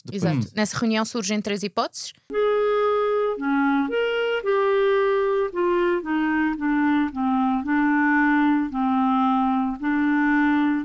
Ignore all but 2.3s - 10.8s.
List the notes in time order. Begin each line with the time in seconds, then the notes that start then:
2.30 G#4
3.37 C#4
3.88 A#4
4.43 G4
5.52 F4
6.02 D#4
6.56 D4
7.12 C4
7.63 D4
8.69 C4
9.80 D4